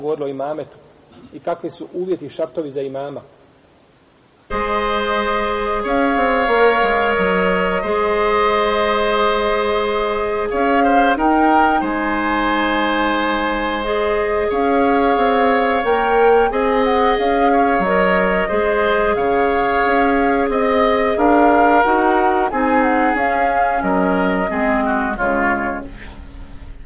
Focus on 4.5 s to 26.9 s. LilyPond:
<<
  \new Staff \with { instrumentName = "flute" } { \time 4/4 \tempo 4 = 90 dis''2 f''2 | dis''1~ | dis''4 f''4 g''4 gis''4~ | gis''2 dis''4 f''4~ |
f''4 g''4 gis''8 fis''8 f''4 | dis''2 f''2 | dis''4 f''4 fis''4 gis''8 fis''8 | f''4 dis''2 cis''4 | }
  \new Staff \with { instrumentName = "oboe" } { \time 4/4 c''2 cis''2~ | cis''4 c''2.~ | c''4 cis''8 c''8 ais'4 c''4~ | c''2. cis''4~ |
cis''2 dis''4. cis''8~ | cis''4 c''4 cis''2 | dis''4 ais'2 gis'4~ | gis'4 ais'4 gis'8 fis'8 f'4 | }
  \new Staff \with { instrumentName = "clarinet" } { \time 4/4 gis'2. ais'4~ | ais'4 gis'2.~ | gis'2 dis'2~ | dis'2 gis'2~ |
gis'4 ais'4 gis'2 | ais'4 gis'2.~ | gis'2 fis'4 dis'4 | cis'2 c'4 gis4 | }
  \new Staff \with { instrumentName = "bassoon" } { \time 4/4 gis2 cis'8 c'8 ais8 gis8 | fis4 gis2.~ | gis4 cis'4 dis'4 gis4~ | gis2. cis'4 |
c'4 ais4 c'4 cis'4 | fis4 gis4 cis4 cis'4 | c'4 d'4 dis'4 c'4 | cis'4 fis4 gis4 cis4 | }
>>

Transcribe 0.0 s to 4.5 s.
govorili o imametu i kakvi su uvjeti i šartovi za imama.